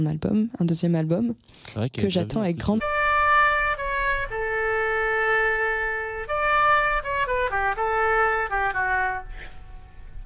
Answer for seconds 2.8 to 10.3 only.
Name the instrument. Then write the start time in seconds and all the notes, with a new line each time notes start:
oboe
2.80 D5
3.77 C#5
4.30 A4
6.28 D5
7.03 C#5
7.27 B4
7.50 G4
7.76 A4
8.50 G4
8.73 F#4